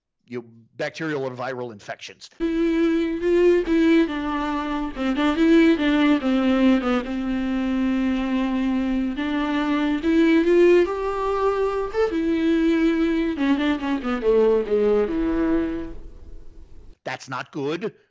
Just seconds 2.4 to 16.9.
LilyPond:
\new Staff \with { instrumentName = "viola" } { \time 4/4 \tempo 4 = 142 e'2 f'4 e'4 | d'2 c'8 d'8 e'4 | d'4 c'4. b8 c'4~ | c'1 |
d'2 e'4 f'4 | g'2~ g'8 a'8 e'4~ | e'2 cis'8 d'8 cis'8 b8 | a4 gis4 e2 | }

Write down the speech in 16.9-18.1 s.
That's not good.